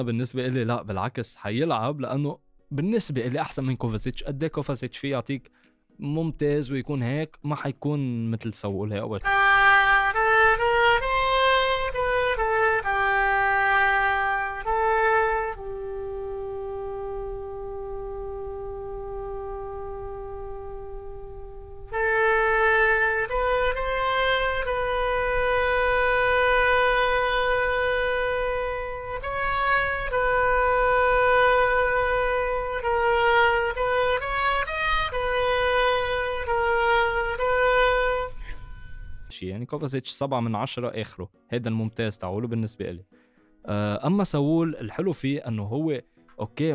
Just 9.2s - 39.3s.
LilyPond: \new Staff \with { instrumentName = "oboe" } { \time 4/4 \tempo 4 = 66 g'4 a'8 ais'8 c''4 b'8 a'8 | g'2 a'4 g'4~ | g'1~ | g'2 a'4. b'8 |
c''4 b'2.~ | b'2 cis''4 b'4~ | b'2 ais'4 b'8 cis''8 | dis''8 b'4. ais'4 b'4 | }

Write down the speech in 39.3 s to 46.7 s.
شيء. يعني كوفازيتش سبعة من عشرة آخره. هذا الممتاز تاعوله بالنسبة لي آه أما سول الحلو فيه إنه هو أوكي